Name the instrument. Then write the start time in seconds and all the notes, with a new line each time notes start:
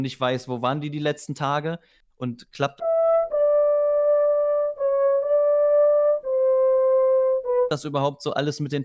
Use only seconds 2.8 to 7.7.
horn
2.80 E5
3.31 D5
4.77 C#5
5.22 D5
6.23 C5
7.44 B4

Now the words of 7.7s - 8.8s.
das überhaupt so alles mit den